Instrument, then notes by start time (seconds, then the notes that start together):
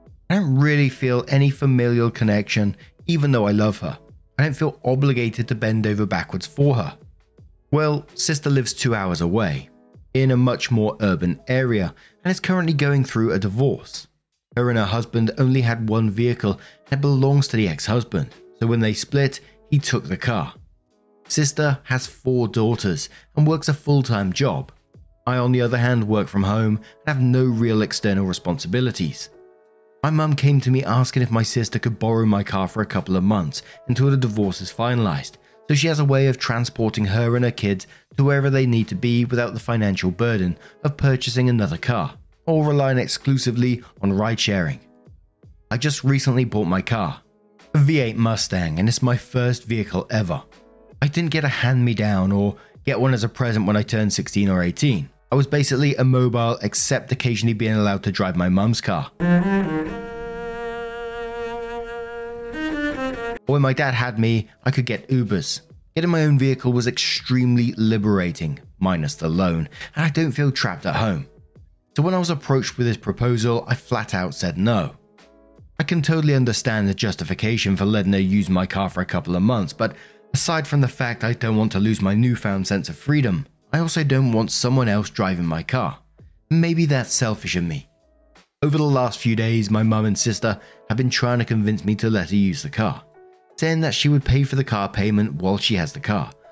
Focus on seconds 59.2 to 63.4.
cello
59.20 F3
59.42 G3
59.64 D#3
59.88 A#3
62.53 D#4
62.73 D4
62.95 C4
63.14 A#3